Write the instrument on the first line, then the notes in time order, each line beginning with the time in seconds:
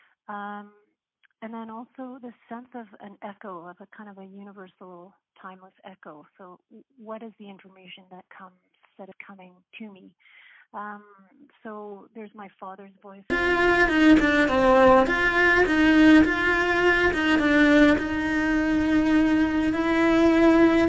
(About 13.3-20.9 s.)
cello
13.30 F4
13.88 D#4
14.19 D4
14.48 C4
15.06 F4
15.65 D#4
16.24 F4
17.13 D#4
17.39 D4
17.98 D#4
19.73 E4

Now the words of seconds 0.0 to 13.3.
Um, and then also the sense of an echo of a kind of a universal timeless echo. So what is the information that comes that is coming to me? Um, so there's my father's voice.